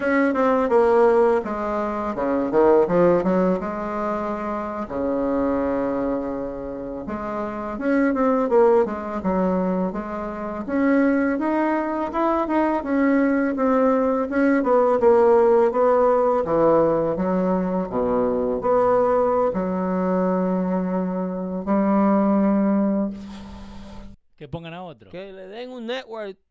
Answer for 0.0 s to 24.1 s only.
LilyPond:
\new Staff \with { instrumentName = "bassoon" } { \time 4/4 \tempo 4 = 83 cis'8 c'8 ais4 gis4 cis8 dis8 | f8 fis8 gis4.~ gis16 cis4~ cis16~ | cis4.~ cis16 gis4 cis'8 c'8 ais16~ | ais16 gis8 fis4 gis4 cis'4 dis'16~ |
dis'8. e'8 dis'8 cis'4 c'4 cis'16~ | cis'16 b8 ais4 b4 e4 fis16~ | fis8. b,4 b4~ b16 fis4~ | fis2 g2 | }